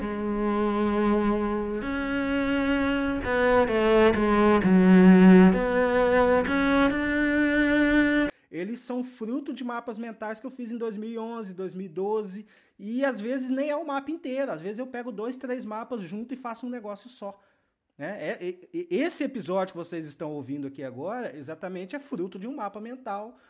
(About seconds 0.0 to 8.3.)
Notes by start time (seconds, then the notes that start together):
0.00 G#3
1.81 C#4
3.24 B3
3.67 A3
4.15 G#3
4.63 F#3
5.53 B3
6.47 C#4
6.90 D4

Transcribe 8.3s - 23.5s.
eles são fruto de mapas mentais que eu fiz em 2011, 2012, e às vezes nem é o mapa inteiro, às vezes eu pego dois, três mapas junto e faço um negócio só. Né? É, é, esse episódio que vocês estão ouvindo aqui agora, exatamente é fruto de um mapa mental